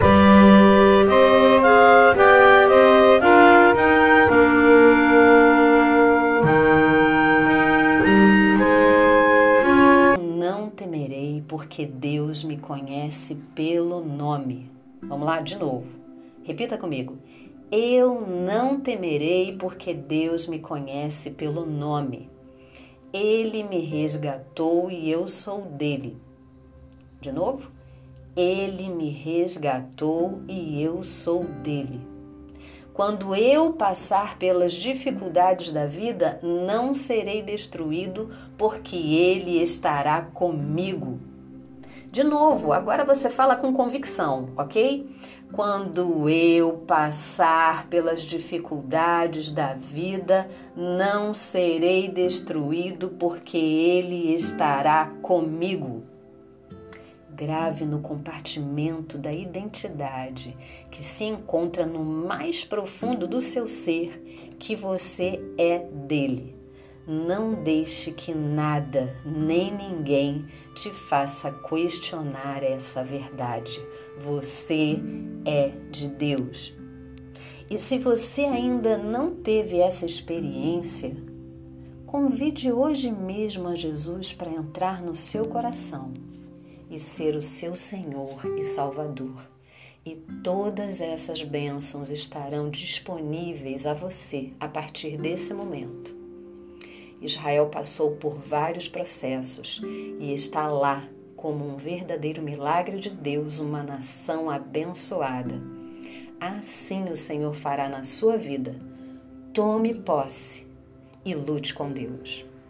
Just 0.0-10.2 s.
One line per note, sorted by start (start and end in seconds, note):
0.00 1.06 G3
0.00 1.62 G4
0.00 1.05 B4
0.00 1.07 D5
1.06 2.13 C4
1.06 2.16 C5
1.06 1.61 D#5
1.62 2.14 G#4
1.62 2.15 F5
2.14 2.68 B3
2.14 3.21 G4
2.14 2.69 D5
2.14 2.68 G5
2.68 3.20 C4
2.68 3.21 C5
2.68 3.20 D#5
3.20 3.74 D4
3.20 3.74 F4
3.20 8.57 A#4
3.20 3.74 F5
3.74 4.27 D#4
3.74 4.29 G5
4.27 6.43 A#3
4.27 6.41 D4
4.27 6.43 F5
6.43 7.46 D#3
6.43 9.61 D#4
6.43 8.03 G5
7.46 8.00 D#4
8.03 8.56 G3
8.03 8.57 A#5
8.56 9.61 G#3
8.56 9.66 C5
8.56 10.16 G#5
9.61 10.15 C#4
9.61 10.15 F4
9.61 10.16 C#5